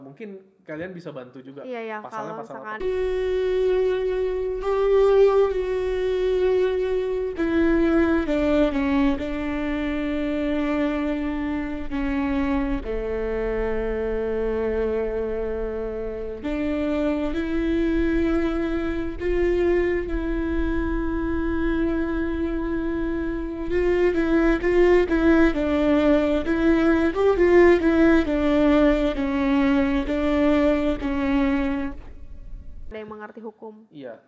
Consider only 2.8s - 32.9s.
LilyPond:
\new Staff \with { instrumentName = "viola" } { \time 4/4 \tempo 4 = 66 fis'2 g'4 fis'4~ | fis'4 e'4 d'8 cis'8 d'4~ | d'2 cis'4 a4~ | a2. d'4 |
e'2 f'4 e'4~ | e'2. f'8 e'8 | f'8 e'8 d'4 e'8. g'16 f'8 e'8 | d'4 cis'4 d'4 cis'4 | }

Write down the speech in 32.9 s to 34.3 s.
ada yang mengerti hukum. Iya.